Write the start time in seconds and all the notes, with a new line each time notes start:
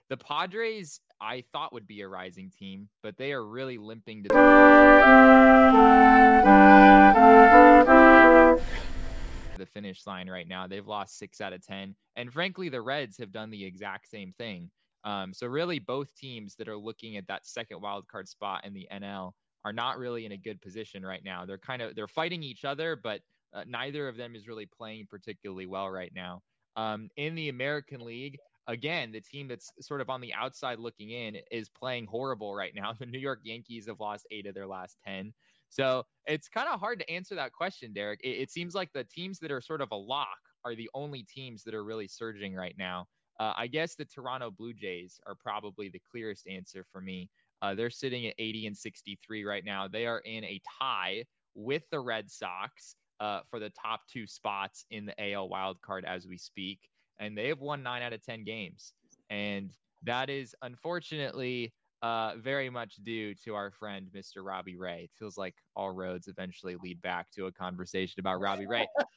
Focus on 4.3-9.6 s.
4.30 B3 D4 G4 D5
5.01 C4 E5
5.71 A3 A4 F#5
6.42 G3 D4 B4 G5
7.13 A3 C4 A4 F5
7.49 B3 D4
7.85 C4 E4 G4 E5
8.20 B3